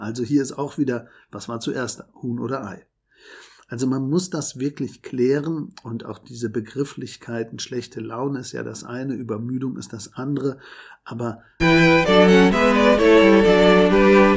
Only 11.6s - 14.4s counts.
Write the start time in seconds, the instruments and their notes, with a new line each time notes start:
11.60 cello E3, viola E4, violin B4 G5
12.05 cello F#3, viola D4, violin A4 D5
12.28 viola C#4, violin F#5
12.51 cello G#3, viola B3, violin B4 E5
12.75 violin D5
12.98 cello A3, viola E4, violin A4 C#5
13.21 cello G3
13.44 cello F#3, viola D4, violin D5
13.89 cello G3, violin G4 B4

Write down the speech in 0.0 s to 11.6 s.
Also hier ist auch wieder, was war zuerst, Huhn oder Ei? Also man muss das wirklich klären und auch diese Begrifflichkeiten, schlechte Laune ist ja das eine, Übermüdung ist das andere, aber